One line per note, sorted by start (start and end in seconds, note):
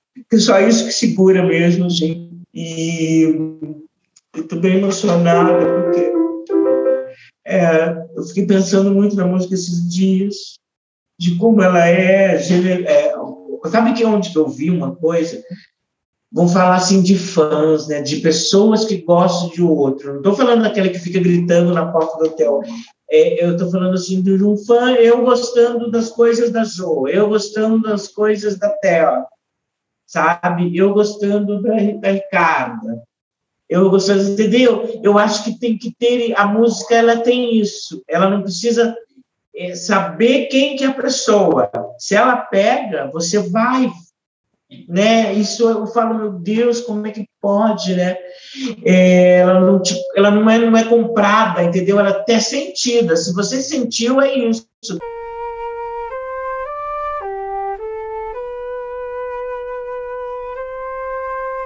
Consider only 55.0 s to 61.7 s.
55.00 56.10 A#4
56.10 56.65 C5
56.65 57.21 D5
57.21 57.76 G4
57.78 58.33 A4
58.33 60.55 B4
60.55 61.66 C5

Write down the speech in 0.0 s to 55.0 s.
Que só isso que segura mesmo, gente. E estou bem emocionada, porque é, eu fiquei pensando muito na música esses dias, de como ela é, é sabe que onde que eu vi uma coisa? Vamos falar assim de fãs, né? De pessoas que gostam de outro. Não estou falando daquela que fica gritando na porta do hotel. É, eu estou falando assim de um fã, eu gostando das coisas da Jo, eu gostando das coisas da Terra sabe? Eu gostando da, da Ricarda, eu gostando, entendeu? Eu acho que tem que ter, a música ela tem isso, ela não precisa é, saber quem que é a pessoa. Se ela pega, você vai né? Isso eu falo, meu Deus, como é que pode, né? É, ela não, tipo, ela não é, não é comprada, entendeu? Ela é sentida. Se você sentiu, é isso.